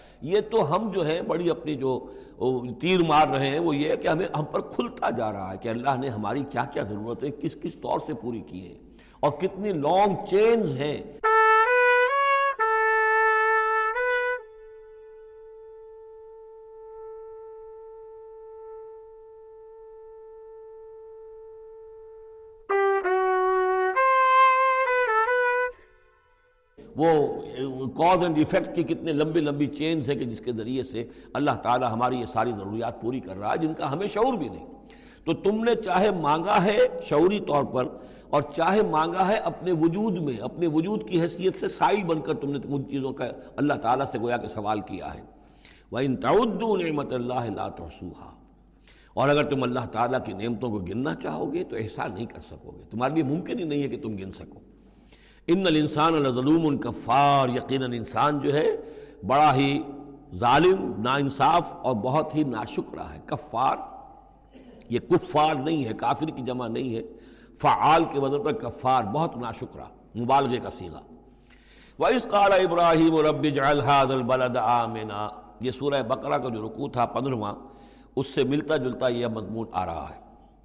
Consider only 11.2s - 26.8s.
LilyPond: \new Staff \with { instrumentName = "trumpet" } { \time 4/4 \tempo 4 = 132 a'4 b'4 cis''4 a'4~ | a'2 b'4 a'4~ | a'1~ | a'1~ |
a'1~ | a'1~ | a'4~ a'16 g'8. fis'2 | c''2 b'8 a'8 b'4 | }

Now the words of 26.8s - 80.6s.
وہ کاز اینڈ ایفیکٹ کی کتنے لمبی لمبی چینز ہیں کہ جس کے ذریعے سے اللہ تعالیٰ ہماری یہ ساری ضروریات پوری کر رہا ہے، جن کا ہمیں شعور بھی نہیں۔ تو تم نے چاہے مانگا ہے شعوری طور پر اور چاہے مانگا ہے اپنے وجود میں، اپنے وجود کی حیثیت سے سائل بن کر تم نے ان چیزوں کا اللہ تعالیٰ سے گویا کہ سوال کیا ہے۔ وہ ان نعمت اللہ لا تحصوها۔ اور اگر تم اللہ تعالیٰ کی نعمتوں کو گننا چاہو گے تو احسان نہیں کر سکو گے تمہارے لیے ممکن ہی نہیں ہے کہ تم گن سکو۔ ان الانسان الظلوم الکفار یقیناً انسان جو ہے بڑا ہی ظالم نا انصاف اور بہت ہی ناشکرہ ہے، کفار۔ یہ کفار نہیں ہے، کافر کی جمع نہیں ہے۔ فعال کے وزن پر کفار بہت ناشکرہ، مبالغے کا سیغا وَإِذْ قَالَ إِبْرَاهِيمُ رَبِّ جَعَلْ هَذَا الْبَلَدَ آمِنًا۔ یہ سورہ بقرہ کا جو رکوع تھا پندرواں اس سے ملتا جلتا یہ مضمون آ رہا ہے۔